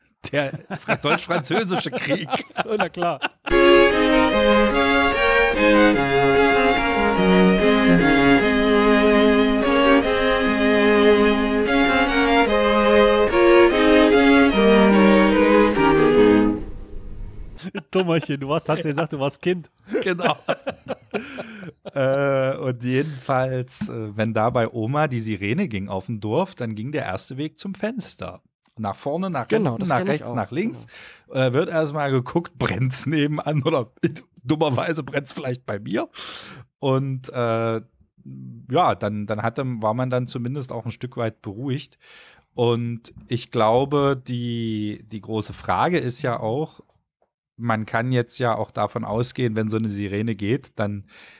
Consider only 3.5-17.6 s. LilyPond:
<<
  \new Staff \with { instrumentName = "violin" } { \time 4/4 \tempo 4 = 147 cis''4 dis''2 f''4 | g''4 gis''8 fis''8 f''2~ | f''4 dis''2 f''4 | dis''2. cis''4 |
dis''1 | f''4 fis''8 f''8 dis''2 | cis''4 dis''4 f''4 dis''4 | cis''4 b'4 ais'8 gis'4. | }
  \new Staff \with { instrumentName = "violin" } { \time 4/4 gis'4. ais'8 c''4 cis''4~ | cis''4 c''4 gis'2 | ais'2 gis'2~ | gis'2.~ gis'8 g'8 |
gis'1~ | gis'4 ais'4 c''2 | ais'4 gis'2 ais'4~ | ais'4. gis'8 g'4 dis'4 | }
  \new Staff \with { instrumentName = "viola" } { \time 4/4 f'4 dis'4 gis'2 | ais'4 dis'4 cis'2~ | cis'2 c'4 cis'4 | c'2. cis'4 |
c'1 | cis'2 gis'2 | f'4 dis'4 cis'4 ais4 | dis'2 cis'8 b4. | }
  \new Staff \with { instrumentName = "cello" } { \time 4/4 cis'4 c'4 gis4 cis'4 | ais4 gis4 cis4 cis'8 c'8 | ais8 gis8 fis4 gis8. f16 dis8 cis8 | gis2. ais4 |
c'4 gis2. | cis'8 c'8 ais4 gis2 | ais4 c'4 cis'4 g4~ | g4 gis4 dis4 gis,4 | }
>>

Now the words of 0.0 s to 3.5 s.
der deutsch-französische Krieg. So, na klar.